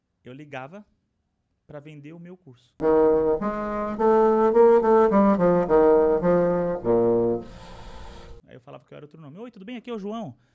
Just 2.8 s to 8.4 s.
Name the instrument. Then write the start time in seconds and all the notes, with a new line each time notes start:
bassoon
2.80 D#3
3.40 G#3
3.97 A3
4.52 A#3
4.81 A3
5.10 G3
5.37 F3
5.67 D#3
6.21 F3
6.83 A#2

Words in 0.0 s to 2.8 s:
Eu ligava para vender o meu curso.